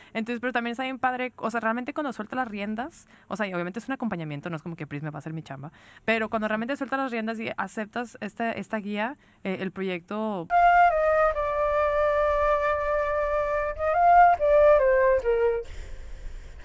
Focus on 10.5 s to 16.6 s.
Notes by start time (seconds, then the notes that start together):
10.50 F5
10.90 D#5
11.34 D5
13.75 D#5
13.93 F5
14.39 D5
14.79 C5
15.23 A#4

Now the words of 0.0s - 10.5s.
Entonces, pero también está bien padre, o sea, realmente cuando suelta las riendas, o sea, y obviamente es un acompañamiento, no es como que Pris me va a hacer mi chamba, pero cuando realmente suelta sueltas las riendas y aceptas esta, esta guía, eh, el proyecto,